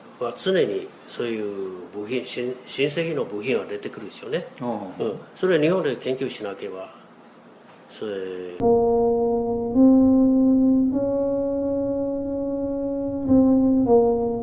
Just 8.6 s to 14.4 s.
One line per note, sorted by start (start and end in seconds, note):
8.60 9.74 A#3
9.74 10.92 C4
10.92 13.27 C#4
13.27 13.86 C4
13.86 14.42 A#3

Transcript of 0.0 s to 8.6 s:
は常にそういう部品新新製品の部品が出てくるんですよね、うん、それは日本で研究しなければそれ